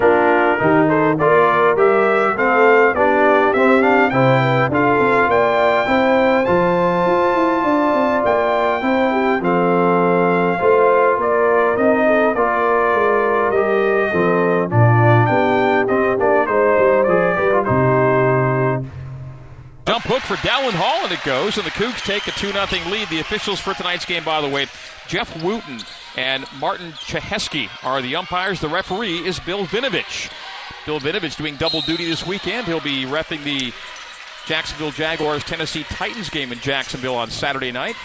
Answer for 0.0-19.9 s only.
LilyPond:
<<
  \new Staff \with { instrumentName = "trumpet" } { \time 4/4 \tempo 4 = 102 ais'4. c''8 d''4 e''4 | f''4 d''4 e''8 f''8 g''4 | f''4 g''2 a''4~ | a''2 g''2 |
f''2. d''4 | dis''4 d''2 dis''4~ | dis''4 d''4 g''4 dis''8 d''8 | c''4 d''4 c''2 | }
  \new Staff \with { instrumentName = "horn" } { \time 4/4 f'4 g'8 a'8 ais'2 | a'4 g'2 c''8 b'8 | a'4 d''4 c''2~ | c''4 d''2 c''8 g'8 |
a'2 c''4 ais'4~ | ais'8 a'8 ais'2. | a'4 f'4 g'2 | c''4. b'8 g'2 | }
  \new Staff \with { instrumentName = "trombone" } { \time 4/4 d'4 dis'4 f'4 g'4 | c'4 d'4 c'8 d'8 e'4 | f'2 e'4 f'4~ | f'2. e'4 |
c'2 f'2 | dis'4 f'2 g'4 | c'4 d'2 c'8 d'8 | dis'4 gis'8 g'16 f'16 dis'2 | }
  \new Staff \with { instrumentName = "tuba" } { \time 4/4 ais4 dis4 ais4 g4 | a4 b4 c'4 c4 | d'8 c'8 ais4 c'4 f4 | f'8 e'8 d'8 c'8 ais4 c'4 |
f2 a4 ais4 | c'4 ais4 gis4 g4 | f4 ais,4 b4 c'8 ais8 | gis8 g8 f8 g8 c2 | }
>>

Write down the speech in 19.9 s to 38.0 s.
jump hook for Dallin Hall, and it goes. And the Cougs take a 2 0 lead. The officials for tonight's game, by the way, Jeff Wooten and Martin Chehesky are the umpires. The referee is Bill Vinovich. Bill Vinovich doing double duty this weekend. He'll be refing the Jacksonville Jaguars Tennessee Titans game in Jacksonville on Saturday night.